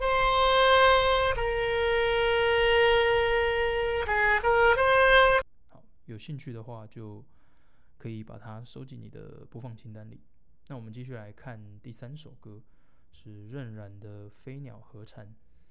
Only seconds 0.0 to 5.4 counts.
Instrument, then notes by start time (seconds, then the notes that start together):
oboe
0.00 C5
1.36 A#4
4.06 G#4
4.43 A#4
4.76 C5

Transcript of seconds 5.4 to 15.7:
好，有兴趣的话就可以把它收进你的播放清单里。那我们继续来看第三首歌，是任然的《飞鸟和蝉》。